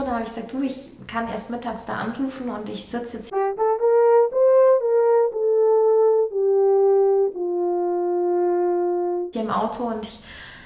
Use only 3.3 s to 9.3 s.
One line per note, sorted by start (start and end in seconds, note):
3.31 3.56 G4
3.57 3.79 A4
3.79 4.29 A#4
4.32 4.81 C5
4.81 5.31 A#4
5.32 6.30 A4
6.30 7.31 G4
7.34 9.33 F4